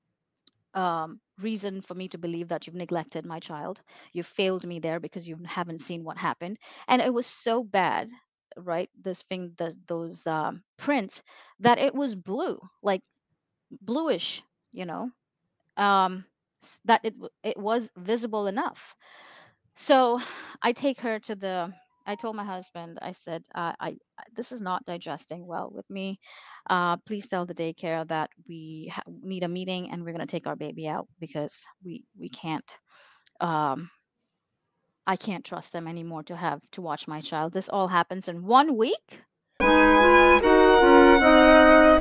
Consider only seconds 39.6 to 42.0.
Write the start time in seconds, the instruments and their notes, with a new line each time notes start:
39.60 bassoon G#3, clarinet D#4, flute B4, violin G#5
39.99 clarinet F4
40.40 bassoon D#4, clarinet F#4, flute A#4, violin F#5
40.78 bassoon C#4, clarinet F4
41.19 bassoon C4, clarinet D#4, flute D#5